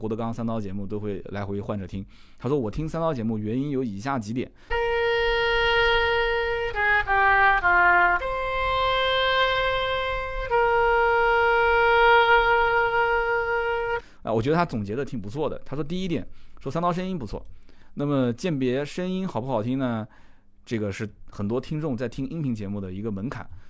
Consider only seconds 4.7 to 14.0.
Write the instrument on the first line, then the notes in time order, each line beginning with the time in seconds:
oboe
4.70 A#4
6.74 G#4
7.06 G4
7.61 F4
8.20 C5
10.50 A#4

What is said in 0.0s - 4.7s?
郭德纲三刀节目都会来回换着听。他说我听三刀节目原因有以下几点